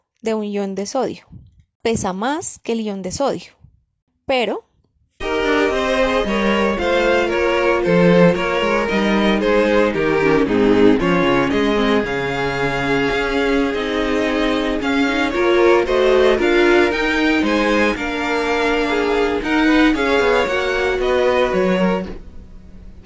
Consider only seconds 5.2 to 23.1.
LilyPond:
<<
  \new Staff \with { instrumentName = "violin" } { \time 4/4 \tempo 4 = 114 dis''2. f''4 | cis''4 c''4 cis''4 dis''4 | c''4 ais'4 gis'4 cis''4 | dis''4 f''2.~ |
f''16 dis''2 f''4 cis''8.~ | cis''16 dis''4 f''4 g''4 gis''8.~ | gis''16 f''2~ f''8. fis''4 | f''4 fis''4 dis''4 cis''4 | }
  \new Staff \with { instrumentName = "violin" } { \time 4/4 ais'4 c''4 cis''4 c''4 | ais'4 a'4 ais'2 | gis'4 g'4 dis'4 f'4 | gis'1~ |
gis'2.~ gis'16 ais'8.~ | ais'16 c''4 ais'2 c''8.~ | c''16 ais'4.~ ais'16 gis'4 ais'8 b'8 | cis''2 b'4. ais'8 | }
  \new Staff \with { instrumentName = "viola" } { \time 4/4 g'4. gis'8 ais'4 f'4~ | f'2. dis'4~ | dis'4. cis'8 c'4 cis'4~ | cis'8 c'8 cis'2.~ |
cis'16 dis'2 cis'8 dis'8 f'8.~ | f'16 fis'4 f'4 dis'4.~ dis'16~ | dis'16 d'2~ d'8. dis'4 | gis'4 fis'2. | }
  \new Staff \with { instrumentName = "cello" } { \time 4/4 dis'8 d'8 c'4 g4 a4 | ais4 f4 ais8 gis8 g4 | gis4 dis4 gis,4 f8 cis8 | gis4 cis2 cis'4~ |
cis'16 c'2 cis'4 ais8.~ | ais16 a4 d'4 dis'4 gis8.~ | gis16 ais2~ ais8. dis'4 | cis'8 b8 ais4 b4 fis4 | }
>>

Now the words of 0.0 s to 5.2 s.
de un ion de sodio. Pesa más que el ion de sodio. Pero